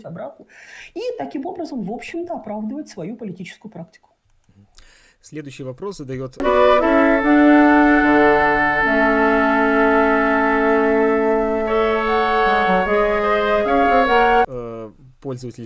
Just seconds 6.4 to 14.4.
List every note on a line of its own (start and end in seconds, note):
6.40 6.83 B3
6.40 6.78 F#4
6.40 6.81 B4
6.40 6.80 D5
6.78 7.22 C#4
6.78 7.18 E4
6.78 11.64 A4
6.78 7.20 E5
7.22 8.02 D4
7.22 8.81 D4
7.22 8.84 F#5
8.02 8.82 D3
8.81 12.45 A3
8.81 11.63 C#4
8.81 12.05 E5
11.66 12.85 A4
11.66 13.22 C#5
12.05 12.86 F#5
12.45 12.65 G#3
12.66 12.85 F#3
12.85 13.64 G#3
12.85 14.04 G#4
12.85 13.65 D#5
13.22 13.63 C5
13.64 13.85 C#4
13.64 14.45 C#5
13.64 14.05 F5
13.89 14.08 C4
14.04 14.45 A#3
14.04 14.45 A#4
14.04 14.45 F#5